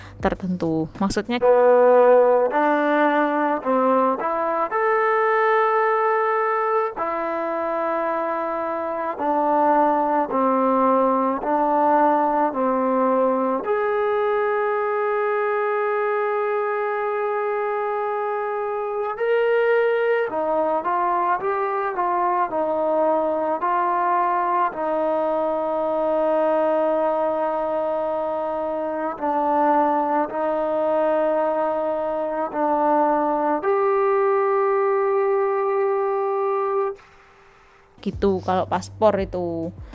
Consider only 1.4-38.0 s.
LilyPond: \new Staff \with { instrumentName = "trombone" } { \time 4/4 \tempo 4 = 54 b4 d'4 c'8 e'8 a'4~ | a'4 e'2 d'4 | c'4 d'4 c'4 gis'4~ | gis'1 |
ais'4 dis'8 f'8 g'8 f'8 dis'4 | f'4 dis'2.~ | dis'4 d'4 dis'2 | d'4 g'2. | }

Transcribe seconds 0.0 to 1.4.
tertentu. Maksudnya